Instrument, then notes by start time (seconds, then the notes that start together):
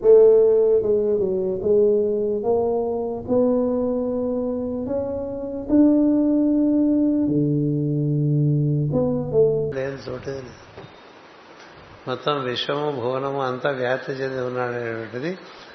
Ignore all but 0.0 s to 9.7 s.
tuba
0.01 A3
0.82 G#3
1.19 F#3
1.62 G#3
2.43 A#3
3.28 B3
4.86 C#4
5.69 D4
7.28 D3
8.92 B3
9.31 A3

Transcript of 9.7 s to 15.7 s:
లేని చోటే లేదు. మొత్తం విశ్వము భువనము అంతా వ్యాప్తి చెంది ఉన్నాడు అనేటువంటిది